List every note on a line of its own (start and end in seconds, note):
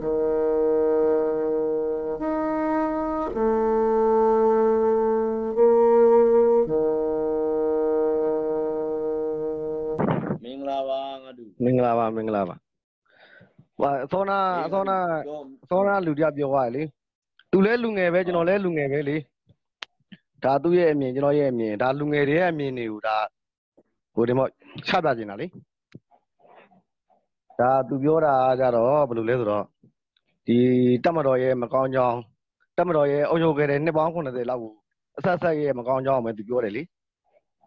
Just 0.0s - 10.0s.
0.00 2.19 D#3
2.19 3.30 D#4
3.34 5.55 A3
5.55 6.66 A#3
6.66 9.98 D#3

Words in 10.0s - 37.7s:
မင်္ဂလာပါငါတို့မင်္ဂလာပါမင်္ဂလာပါဟာအစောနာအစောနာအစောနာလူတယောက်ပြောသွားတယ်လေသူလဲလူငယ်ပဲကျွန်တော်လဲလူငယ်ပဲလေဒါသူ့ရဲ့အမြင်ကျွန်တော်ရဲ့အမြင်ဒါလူငယ်တွေရဲ့အမြင်တွေကိုဒါဟိုဒီမော့ချပြချင်တာလေဒါသူပြောတာကြတော့ဘယ်လိုလဲဆိုတော့ဒီတက်မတော်ရဲ့မကောင်းကြောင်း တက်မတော်ရဲ့အုပ်ချုပ်ခဲ့တဲ့နှစ်ပေါင်း80လောက်ကို အဆက်ဆက်ရဲ့မကောင်းကြောင်းပဲသူပြောတယ်လေ